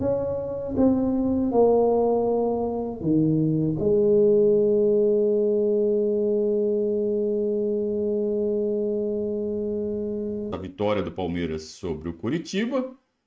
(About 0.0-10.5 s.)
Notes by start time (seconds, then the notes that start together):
0.00 C#4
0.77 C4
1.51 A#3
3.00 D#3
3.79 G#3